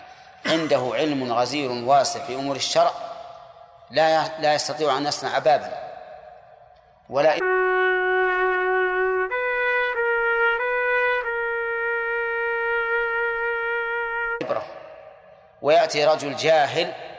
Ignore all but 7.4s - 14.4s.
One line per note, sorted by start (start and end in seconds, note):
7.40 9.30 F#4
9.30 9.94 B4
9.95 10.58 A#4
10.58 11.22 B4
11.24 14.41 A#4